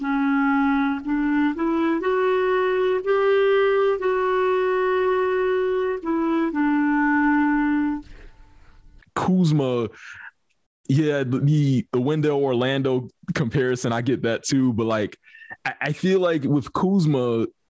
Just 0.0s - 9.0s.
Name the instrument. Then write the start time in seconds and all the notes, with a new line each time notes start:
clarinet
0.00 C#4
1.04 D4
1.55 E4
2.00 F#4
3.04 G4
3.99 F#4
6.02 E4
6.51 D4